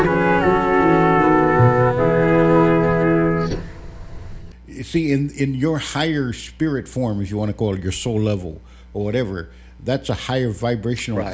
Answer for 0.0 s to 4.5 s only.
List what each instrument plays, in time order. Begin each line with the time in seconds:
0.00 tuba F3, cello C#4, flute G#4, trumpet B4
0.40 tuba F#3, flute F#4, trumpet A4
0.80 tuba E3
1.16 tuba D#3, cello B3
1.58 tuba B2
1.96 tuba E3, flute E4, trumpet G#4